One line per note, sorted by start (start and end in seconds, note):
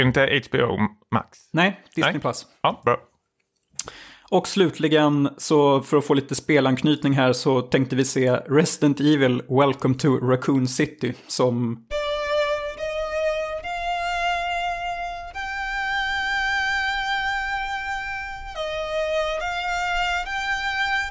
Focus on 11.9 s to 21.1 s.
11.90 12.76 D5
12.77 13.62 D#5
13.62 15.33 F5
15.33 18.55 G5
18.55 19.40 D#5
19.40 20.25 F5
20.25 21.10 G5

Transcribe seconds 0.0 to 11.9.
inte HBO Max? Nej, Disney Nej. Plus. Ja, bra. Och slutligen, så för att få lite spelanknytning här, så tänkte vi se Resident Evil Welcome to Raccoon City. Som